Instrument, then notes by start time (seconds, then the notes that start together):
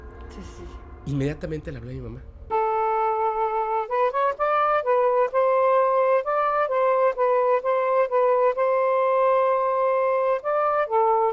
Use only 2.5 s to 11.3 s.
saxophone
2.50 A4
3.88 B4
4.10 C#5
4.38 D5
4.83 B4
5.32 C5
6.24 D5
6.68 C5
7.15 B4
7.62 C5
8.08 B4
8.55 C5
10.42 D5
10.86 A4